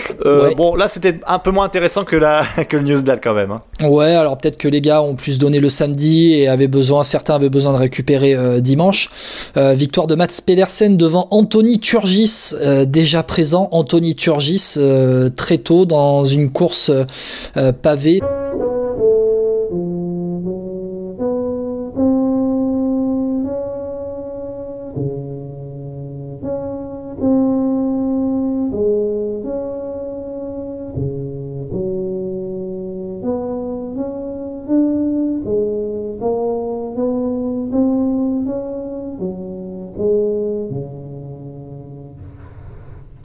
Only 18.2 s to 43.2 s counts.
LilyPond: \new Staff \with { instrumentName = "tuba" } { \time 4/4 \tempo 4 = 80 cis'8 b8 a4 f4 fis4 | b4 c'2 cis'4~ | cis'4 cis2 cis'4 | c'2 gis4 cis'4~ |
cis'4 cis4 fis2 | b4 cis'4 d'4 gis4 | ais4 b4 c'4 cis'4 | fis4 gis4 cis2 | }